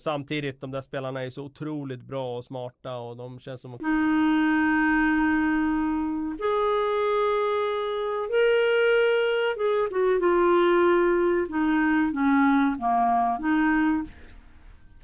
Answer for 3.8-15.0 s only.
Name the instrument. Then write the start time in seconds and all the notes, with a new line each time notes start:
clarinet
3.80 D#4
6.39 G#4
8.29 A#4
9.56 G#4
9.90 F#4
10.19 F4
11.48 D#4
12.12 C#4
12.78 A#3
13.39 D#4